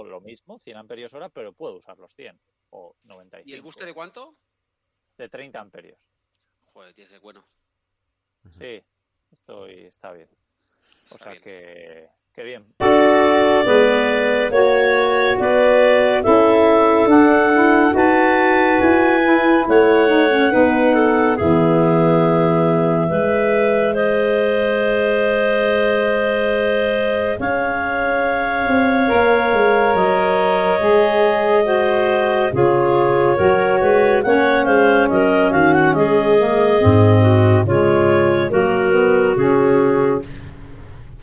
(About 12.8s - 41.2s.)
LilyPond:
<<
  \new Staff \with { instrumentName = "clarinet" } { \time 4/4 \tempo 4 = 70 d''2 cis''4 d''4 | e''4 fis''4 a''4 gis''4 | fis''2 e''2~ | e''4 dis''2.~ |
dis''4 f''2. | dis''2. cis''4~ | cis''4 fis''8 f''8 dis''8 f''16 fis''16 dis''4~ | dis''4 cis''4 ais'4 gis'4 | }
  \new Staff \with { instrumentName = "clarinet" } { \time 4/4 a'4 b'4 cis''4 b'4 | a'2 b'2 | cis''4 b'8 a'8 gis'2 | b'4 c''2.~ |
c''4 cis''2.~ | cis''2 c''4 gis'4 | ais'8 b'8 cis''8 c''8 ais'8 fis'8 gis'4~ | gis'8 fis'8 f'4 fis'2 | }
  \new Staff \with { instrumentName = "saxophone" } { \time 4/4 fis'4 b4 fis'2 | e'4 d'8 e'8 fis'4. e'8~ | e'8 dis'16 cis'16 dis'4 b2 | gis'1~ |
gis'2. ais'4~ | ais'4 gis'4 fis'4 f'4 | fis'4 cis'2~ cis'8 ais8 | c'4 gis4 ais8 b8 cis'4 | }
  \new Staff \with { instrumentName = "tuba" } { \time 4/4 d'4 gis4 ais4 b4 | cis'4 d'4 dis'4 e'4 | a4 b4 e2 | gis1~ |
gis4 cis'4. c'8 ais8 gis8 | fis4 gis2 cis4 | fis8 gis8 ais8 gis8 fis8 dis8 gis4 | gis,4 cis4 fis4 cis4 | }
>>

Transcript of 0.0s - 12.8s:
lo mismo, 100 amperios hora, pero puedo usar los 100 o 95. ¿Y el booster de cuánto? De 30 amperios. Joder, tiene bueno. Sí, estoy, está bien. O sea que, que bien,